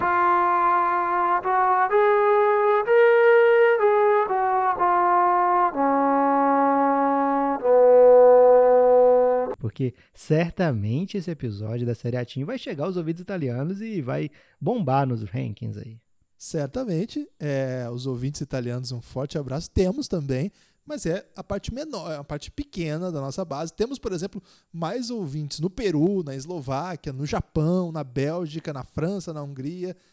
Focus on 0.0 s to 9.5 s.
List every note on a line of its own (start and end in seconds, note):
0.00 1.42 F4
1.43 1.90 F#4
1.90 2.85 G#4
2.85 3.79 A#4
3.79 4.26 G#4
4.28 4.76 F#4
4.78 5.73 F4
5.73 7.60 C#4
7.60 9.50 B3